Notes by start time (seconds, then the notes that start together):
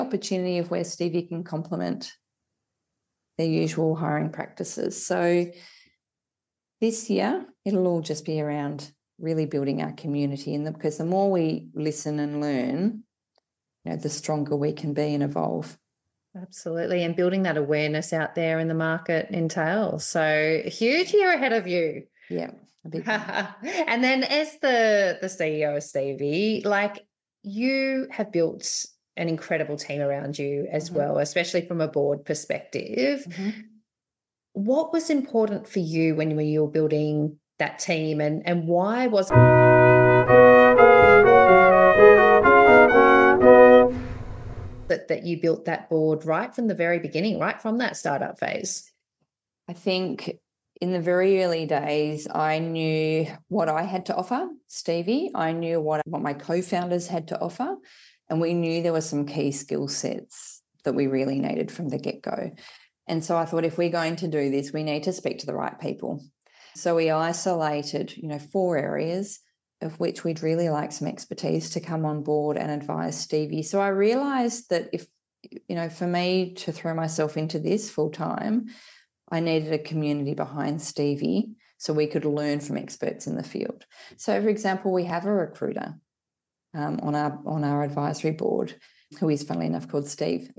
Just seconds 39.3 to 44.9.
39.30 B2 D#4 F#4 B4
40.26 B3 F#4 B4 D#5
40.76 A#3 G#4 F5
41.01 G#3
41.23 A#3 F#4 C#5 F#5
41.47 F#3 F5
41.71 D#5
41.94 G#3 G#4 B4
42.17 F#4 A#4
42.42 C#4 F4 G#4 F5
42.65 B3 D#4
42.88 A#3 C#4 F#4 F#5
43.40 B3 D#5